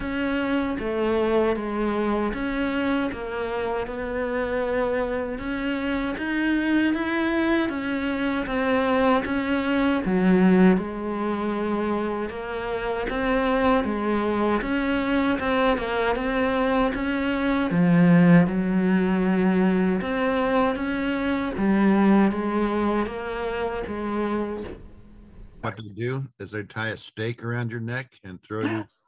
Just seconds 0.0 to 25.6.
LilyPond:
\new Staff \with { instrumentName = "cello" } { \time 4/4 \tempo 4 = 78 cis'4 a4 gis4 cis'4 | ais4 b2 cis'4 | dis'4 e'4 cis'4 c'4 | cis'4 fis4 gis2 |
ais4 c'4 gis4 cis'4 | c'8 ais8 c'4 cis'4 f4 | fis2 c'4 cis'4 | g4 gis4 ais4 gis4 | }